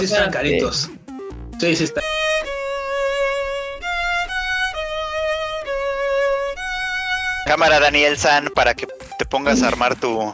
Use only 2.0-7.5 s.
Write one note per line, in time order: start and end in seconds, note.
2.00 2.42 D#5
2.44 3.81 C#5
3.81 4.27 F5
4.28 4.73 F#5
4.73 5.64 D#5
5.65 6.56 C#5
6.56 7.46 F#5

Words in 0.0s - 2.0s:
Sí, están caritos. Sí, sí, está.